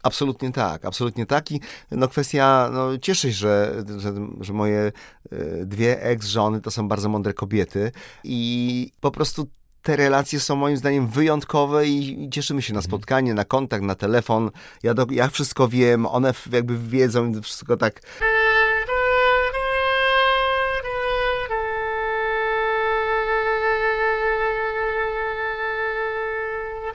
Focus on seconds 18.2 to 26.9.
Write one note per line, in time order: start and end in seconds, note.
18.20 18.86 A4
18.87 19.52 B4
19.52 20.83 C5
20.83 21.49 B4
21.49 26.93 A4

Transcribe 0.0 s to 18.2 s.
Absolutnie tak, absolutnie tak. I no kwestia, no cieszę się, że, że, że moje e, dwie ex-żony to są bardzo mądre kobiety i po prostu te relacje są moim zdaniem wyjątkowe i cieszymy się na mhm. spotkanie, na kontakt, na telefon. Ja, do, ja wszystko wiem, one jakby wiedzą, wszystko tak